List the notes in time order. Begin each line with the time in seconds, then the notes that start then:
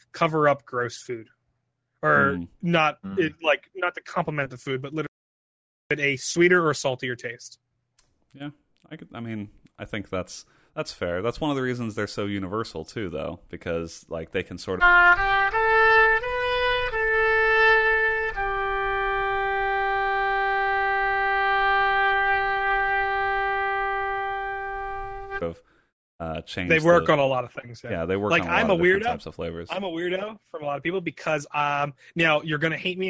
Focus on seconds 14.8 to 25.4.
14.80 F4
15.16 G4
15.52 A4
16.21 B4
16.91 A4
18.35 G4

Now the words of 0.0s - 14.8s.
cover up gross food, or Mm. not Mm. it, like not to complement the food, but literally give a sweeter or saltier taste. Yeah, I could. I mean, I think that's that's fair. That's one of the reasons they're so universal too, though, because like they can sort